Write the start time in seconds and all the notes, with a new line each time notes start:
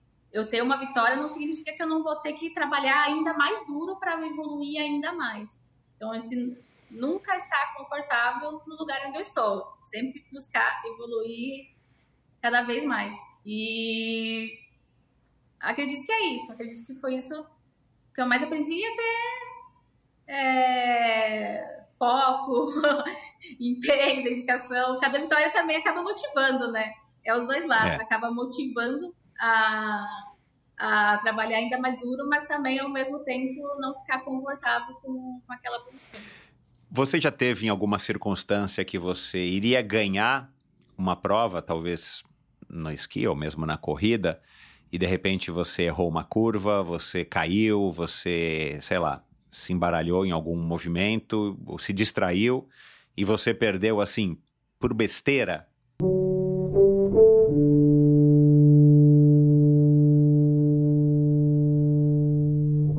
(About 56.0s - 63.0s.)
56.00 F#3
56.74 G3
57.14 A3
57.48 D3